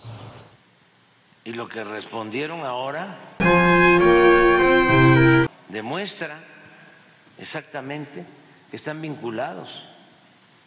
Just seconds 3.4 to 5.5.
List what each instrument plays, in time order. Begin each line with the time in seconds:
3.40 double bass F3, viola F4, trumpet C5, violin G#5
3.98 double bass A#3, trumpet C#5, violin G5
4.58 double bass C4, trumpet C5
4.88 double bass C3, viola E4
5.15 trumpet A#4